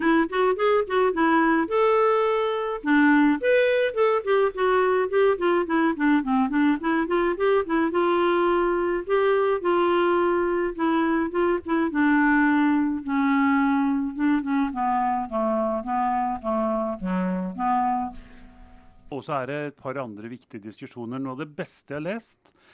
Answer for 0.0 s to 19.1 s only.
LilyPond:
\new Staff \with { instrumentName = "clarinet" } { \time 4/4 \tempo 4 = 106 e'8 fis'8 gis'8 fis'8 e'4 a'4~ | a'4 d'4 b'4 a'8 g'8 | fis'4 g'8 f'8 e'8 d'8 c'8 d'8 | e'8 f'8 g'8 e'8 f'2 |
g'4 f'2 e'4 | f'8 e'8 d'2 cis'4~ | cis'4 d'8 cis'8 b4 a4 | b4 a4 fis4 b4 | }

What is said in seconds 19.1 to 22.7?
Og så er det et par andre viktige diskusjoner. Noe av det beste jeg har lest,